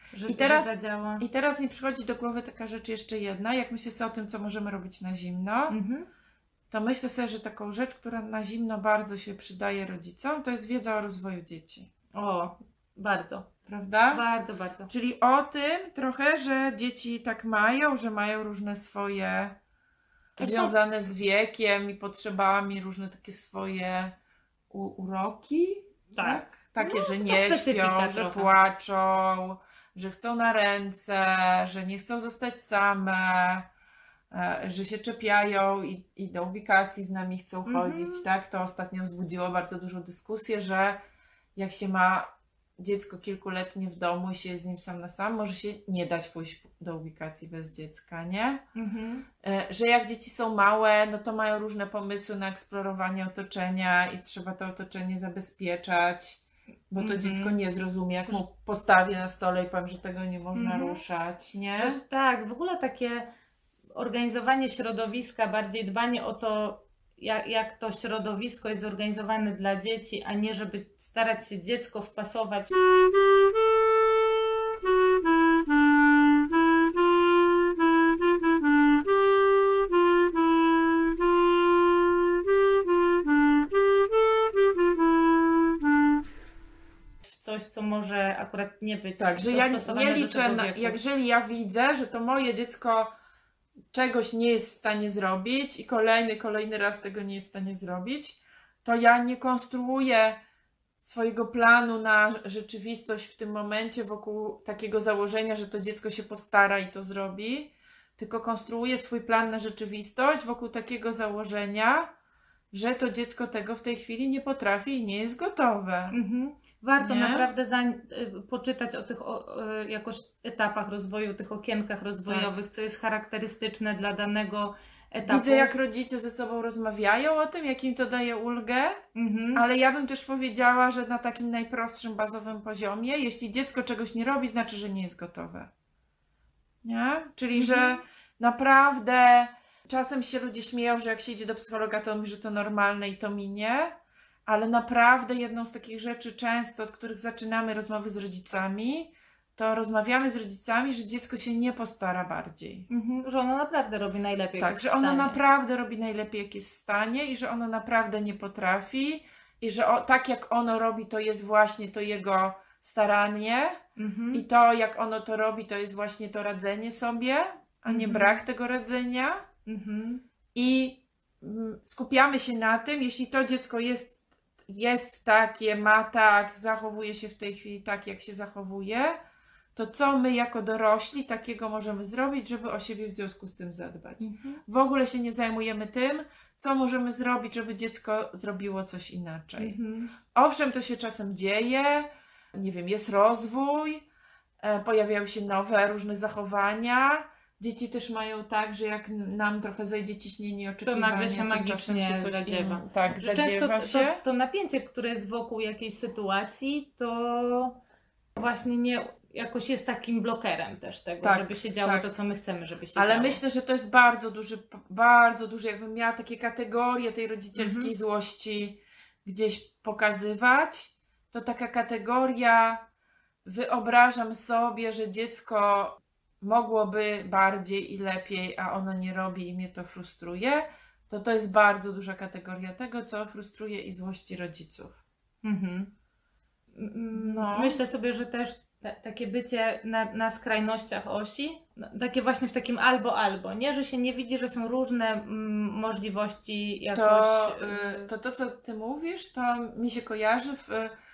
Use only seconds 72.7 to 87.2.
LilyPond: \new Staff \with { instrumentName = "clarinet" } { \time 4/4 \tempo 4 = 142 fis'4 g'4 a'2~ | a'4 fis'4 e'4 d'4~ | d'4 e'4 f'2 | e'4 f'8 e'8 d'4 g'4~ |
g'4 f'4 e'2 | f'2. g'4 | f'4 d'4 g'4 a'4 | g'8 f'8 e'2 d'4 | }